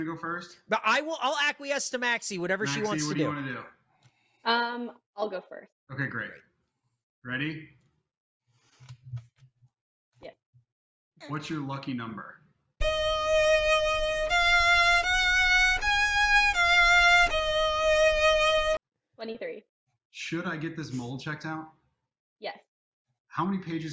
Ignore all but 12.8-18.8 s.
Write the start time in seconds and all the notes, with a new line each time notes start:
12.81 D#5
14.29 F5
15.03 F#5
15.81 G#5
16.54 F5
17.30 D#5